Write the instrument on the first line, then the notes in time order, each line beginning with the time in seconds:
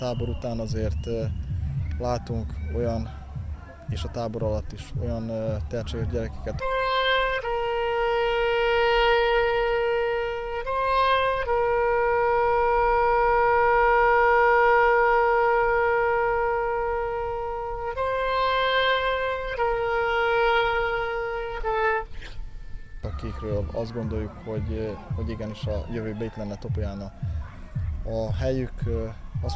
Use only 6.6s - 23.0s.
oboe
6.60 C5
7.43 A#4
10.65 C5
11.46 A#4
17.96 C5
19.57 A#4
21.63 A4